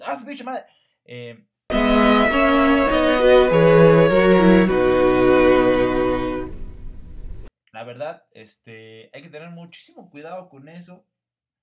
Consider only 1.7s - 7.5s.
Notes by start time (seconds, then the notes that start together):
1.70 G#3 B3 D#5 E5
2.27 A#3 C#4 C#5
2.86 B3 D#4 D#5
3.19 F#4 B4
3.49 E3 G#4 C#5
4.08 F#3 F#4 A#4
4.38 E4
4.66 B2 D#4 F#4 B4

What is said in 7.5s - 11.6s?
la verdad, este, hay que tener muchísimo cuidado con eso.